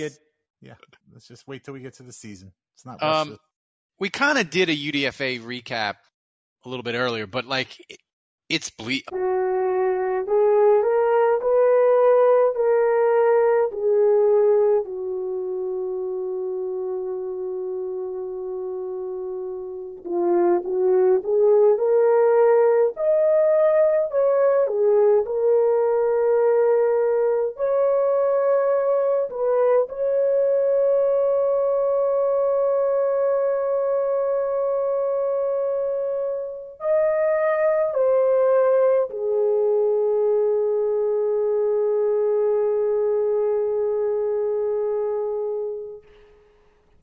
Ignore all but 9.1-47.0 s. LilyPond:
\new Staff \with { instrumentName = "horn" } { \time 4/4 \tempo 4 = 52 fis'4 gis'8 ais'8 b'4 ais'4 | gis'4 fis'2.~ | fis'4. f'8 fis'8 gis'8 ais'4 | dis''4 cis''8 gis'8 ais'2 |
cis''4. b'8 cis''2~ | cis''1 | dis''4 c''4 gis'2~ | gis'1 | }